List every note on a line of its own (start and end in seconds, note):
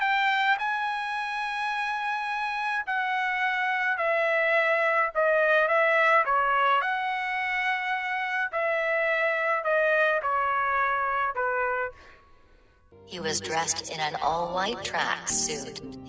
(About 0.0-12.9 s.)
0.00 0.57 G5
0.58 2.85 G#5
2.86 3.97 F#5
3.97 5.10 E5
5.15 5.67 D#5
5.67 6.24 E5
6.25 6.81 C#5
6.81 8.51 F#5
8.51 9.64 E5
9.64 10.20 D#5
10.22 11.35 C#5
11.35 11.92 B4